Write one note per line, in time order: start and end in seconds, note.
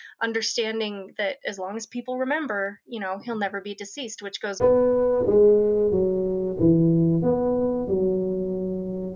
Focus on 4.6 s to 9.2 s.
4.60 5.25 B3
5.26 5.91 G#3
5.91 6.56 F#3
6.59 7.22 E3
7.22 7.87 B3
7.87 9.16 F#3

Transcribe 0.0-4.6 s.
understanding that as long as people remember, you know, he'll never be deceased, which goes